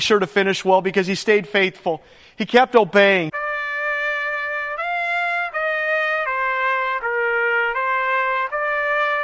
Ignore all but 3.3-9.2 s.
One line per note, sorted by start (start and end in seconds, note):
3.32 4.76 D5
4.76 5.51 F5
5.52 6.26 D#5
6.26 7.00 C5
7.01 7.74 A#4
7.74 8.48 C5
8.51 9.24 D5